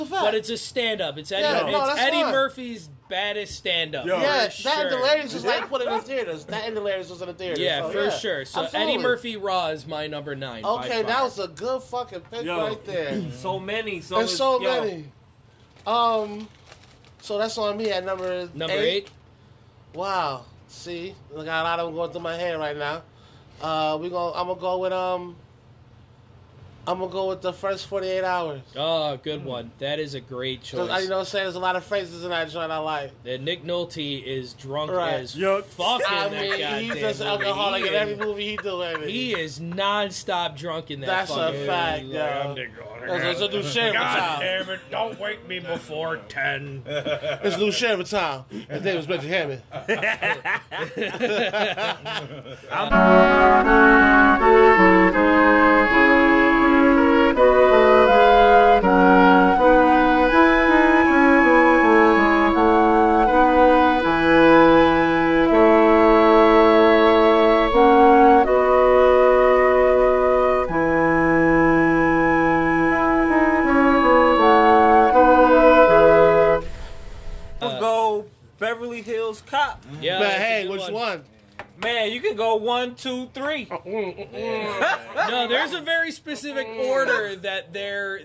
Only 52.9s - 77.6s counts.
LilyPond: <<
  \new Staff \with { instrumentName = "flute" } { \time 4/4 \tempo 4 = 81 fis'4 cis''2 c''4 | cis''2 dis''4 f''4 | fis''2 gis''2~ | gis''4 fis''2 gis''4~ |
gis''4 e''2. | fis''4 dis''2. | gis''1~ | gis''4 fis''4. e''4. | }
  \new Staff \with { instrumentName = "oboe" } { \time 4/4 cis'4 fis'4 a'4 gis'4~ | gis'4. ais'8 b'2 | ais'4 b'2 cis''4~ | cis''2 b'2~ |
b'4 cis''2.~ | cis''4 b'2.~ | b'1 | cis''2 b'2 | }
  \new Staff \with { instrumentName = "clarinet" } { \time 4/4 a8 b8 cis'4 fis'8 e'8 dis'4 | e'2 fis'4 gis'4 | cis'4 dis'4 e'2~ | e'2 dis'4 e'4~ |
e'1 | cis'4 fis'2. | e'1~ | e'2 dis'4 gis'4 | }
  \new Staff \with { instrumentName = "bassoon" } { \time 4/4 fis8 gis8 a8 gis8 a8 fis8 gis4 | cis4 cis'4 b8 a8 gis4 | fis4 b4 e'8 dis'8 cis'8 b8 | a8 gis8 a4 b4 e4~ |
e4 a2. | ais4 b2. | e2. e'8 dis'8 | cis'8 b8 a4 b4 e4 | }
>>